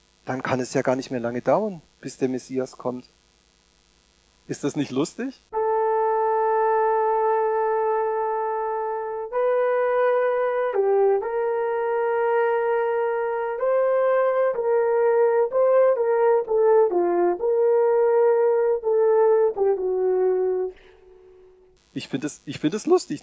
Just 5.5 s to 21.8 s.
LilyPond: \new Staff \with { instrumentName = "horn" } { \time 4/4 \tempo 4 = 126 a'1~ | a'1 | b'2. g'4 | ais'1~ |
ais'4 c''2 ais'4~ | ais'4 c''4 ais'4 a'4 | f'4 ais'2. | a'4. g'8 fis'2 | }